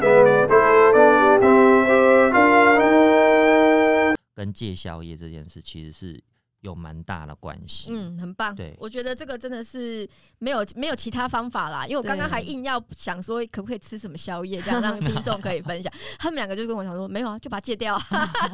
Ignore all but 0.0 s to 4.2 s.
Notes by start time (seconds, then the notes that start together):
0.00 G#3 B3 B4 E5
0.25 D5
0.48 A3 E4 A4 C5
0.92 B3 D4 D5
1.18 G4
1.41 C4 E5
1.84 G4 C5
2.31 D4 F4 A#4 F5
2.75 D#4 G5
2.82 D#4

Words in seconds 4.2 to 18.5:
跟戒宵夜这件事，其实是有蛮大的关系。嗯，很棒。对我觉得这个真的是没有没有其他方法啦，因为我刚刚还硬要想说可不可以吃什么宵夜，这样让听众可以分享。他们两个就跟我讲说，没有啊，就把它戒掉啊，